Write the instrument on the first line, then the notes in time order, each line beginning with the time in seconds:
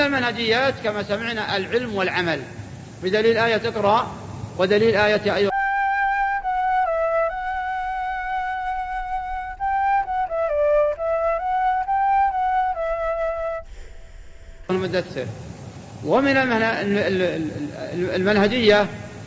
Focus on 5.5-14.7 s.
flute
5.50 G5
6.41 F#5
6.85 E5
7.29 F#5
9.58 G5
10.05 F#5
10.28 E5
10.48 D5
10.97 E5
11.39 F#5
11.86 G5
12.30 F#5
12.74 E5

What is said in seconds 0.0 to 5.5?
المنهجيات كما سمعنا العلم والعمل. بدليل آية اقرأ ودليل آية أيها